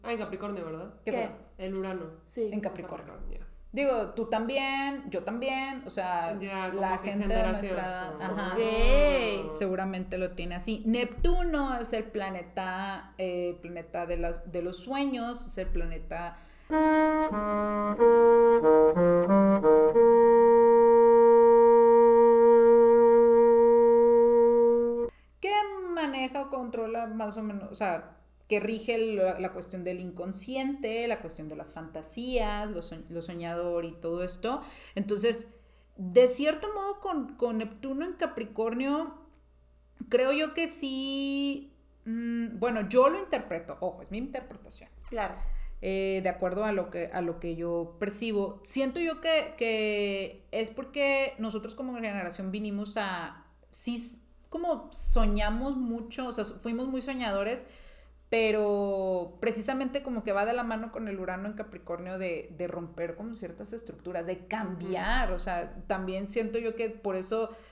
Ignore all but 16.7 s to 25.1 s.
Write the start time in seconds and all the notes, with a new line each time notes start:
16.70 D#4
17.31 G#3
17.97 A#3
18.60 D#3
18.94 F3
19.27 G3
19.61 D#3
19.92 A#3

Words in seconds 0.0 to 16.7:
Ah, en Capricornio, ¿verdad? ¿Qué ¿Qué? El Urano. Sí. En Capricornio. ya. Digo, tú también, yo también, o sea, Ya, la gente de nuestra edad, ajá, seguramente lo tiene así. Neptuno es el planeta, eh, planeta de, las, de los sueños, es el planeta